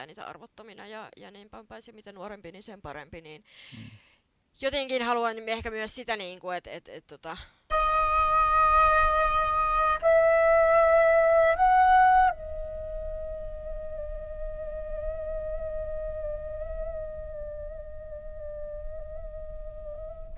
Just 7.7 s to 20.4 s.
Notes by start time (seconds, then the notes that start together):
7.70 D#5
10.01 E5
11.55 F#5
12.30 D#5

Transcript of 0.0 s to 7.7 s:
niitä arvottomina ja, ja niin päin päin. Mitä nuorempi, niin sen parempi. Niin mm. Jotenkin haluan ehkä myös sitä, niin kuin, että et, et, tota,